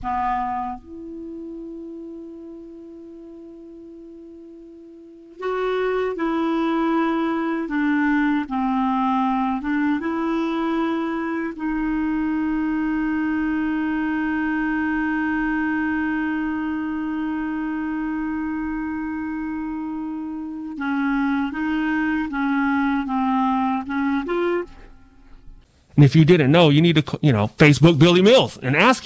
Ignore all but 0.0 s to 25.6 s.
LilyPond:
\new Staff \with { instrumentName = "clarinet" } { \time 4/4 \tempo 4 = 78 b4 e'2.~ | e'2. fis'4 | e'2 d'4 c'4~ | c'8 d'8 e'2 dis'4~ |
dis'1~ | dis'1~ | dis'2. cis'4 | dis'4 cis'4 c'4 cis'8 f'8 | }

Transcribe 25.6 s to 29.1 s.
And if you didn't know, you need to you know Facebook Billy Mills and ask